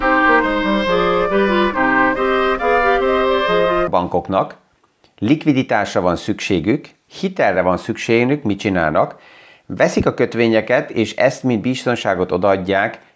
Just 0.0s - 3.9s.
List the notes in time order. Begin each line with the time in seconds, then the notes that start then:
0.00 C4 D#4 G4 C5
0.26 A#3
0.42 G#3 C5
0.63 G3
0.85 F3 G#4 D5
1.29 G3 G4 B4
1.49 F4
1.71 C3 D#4 G4 C5
2.15 C4 G4 C5 D#5
2.58 B3 G#4 D5 F5
2.82 G4
2.99 C4 C5
3.05 D#5
3.28 D5
3.45 F3 G#4 D#5
3.66 F4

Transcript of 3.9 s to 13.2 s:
bankoknak likviditásra van szükségük, hitelre van szükségük, mit csinálnak? Veszik a kötvényeket, és ezt mint biztonságot odaadják